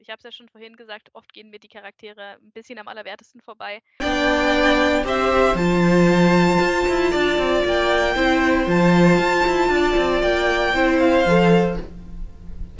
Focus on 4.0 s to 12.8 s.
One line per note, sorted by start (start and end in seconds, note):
4.00 5.04 B3
4.00 5.04 D4
4.00 5.04 D5
4.00 5.03 G5
5.04 5.54 C4
5.04 5.55 G4
5.04 7.11 C5
5.04 5.56 E5
5.54 6.58 F3
5.54 8.15 F4
5.54 7.63 A5
6.59 6.85 F4
6.88 7.14 E4
7.11 7.37 D4
7.11 8.14 D5
7.37 7.63 C4
7.64 8.15 A#3
7.64 8.69 G5
8.15 8.67 C4
8.15 8.66 E4
8.15 9.70 C5
8.66 9.18 F3
8.66 10.72 F4
8.66 10.22 A5
9.18 9.44 F4
9.46 9.69 E4
9.69 9.95 D4
9.69 10.75 D5
9.96 10.22 C4
10.22 10.73 A#3
10.22 10.99 G5
10.73 11.25 C4
10.73 11.25 E4
10.73 11.78 C5
10.99 11.76 F5
11.25 11.76 F3
11.25 11.79 A4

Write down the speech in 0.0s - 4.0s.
Ich habe es ja schon vorhin gesagt, oft gehen mir die Charaktere ein bisschen am allerwertesten vorbei.